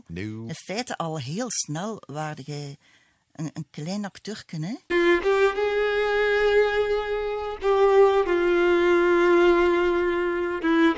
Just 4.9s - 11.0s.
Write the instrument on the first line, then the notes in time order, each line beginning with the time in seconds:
violin
4.90 F4
5.23 G4
5.55 G#4
7.62 G4
8.26 F4
10.61 E4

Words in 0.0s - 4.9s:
Nee. In feite al heel snel waarde jij een, een klein acteurken, hè.